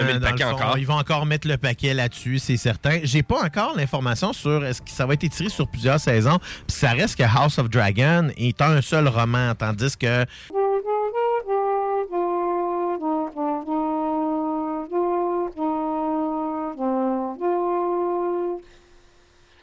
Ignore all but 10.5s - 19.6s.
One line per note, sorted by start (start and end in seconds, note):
10.50 10.81 G4
10.82 11.11 G#4
11.11 11.42 A#4
11.43 12.05 G4
12.07 12.98 F4
12.98 13.29 D#4
13.32 13.63 D4
13.63 14.87 D#4
14.87 15.49 F4
15.53 16.74 D#4
16.74 17.36 C4
17.36 18.61 F4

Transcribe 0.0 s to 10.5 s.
Le paquet fond, encore? Ils vont encore mettre le paquet là-dessus, c'est certain. J'ai pas encore l'information sur est-ce que ça va être étiré sur plusieurs saisons. Puis ça reste que House of Dragon est un seul roman, tandis que euh,